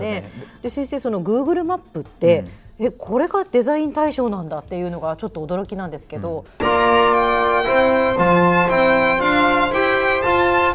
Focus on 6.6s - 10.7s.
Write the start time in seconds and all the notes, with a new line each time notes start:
6.60 A#3 F4 D5 A#5
7.13 G5
7.64 C4 E4 C5
8.17 F3 F4 A5
8.68 C4 E4 G5
9.18 D4 F4 F5
9.71 E4 G4 G5
10.21 F4 A5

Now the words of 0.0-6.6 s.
でね で先生その Google マップって、えこれがデザイン対象なんだっていうのがちょっと驚きなんですけど、